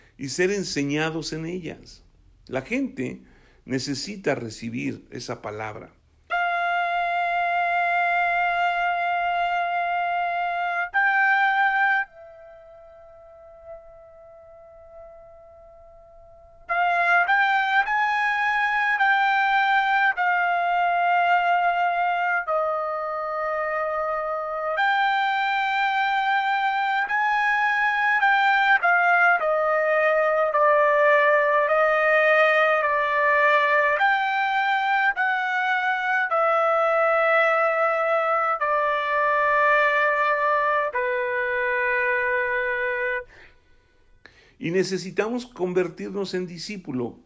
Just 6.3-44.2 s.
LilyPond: \new Staff \with { instrumentName = "trumpet" } { \time 4/4 \tempo 4 = 52 f''1 | g''4 e''2.~ | e''4 f''8 g''8 gis''4 g''4 | f''2 dis''2 |
g''2 gis''4 g''8 f''8 | dis''4 d''4 dis''4 d''4 | g''4 fis''4 e''2 | d''2 b'2 | }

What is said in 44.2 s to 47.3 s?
y necesitamos convertirnos en discípulo.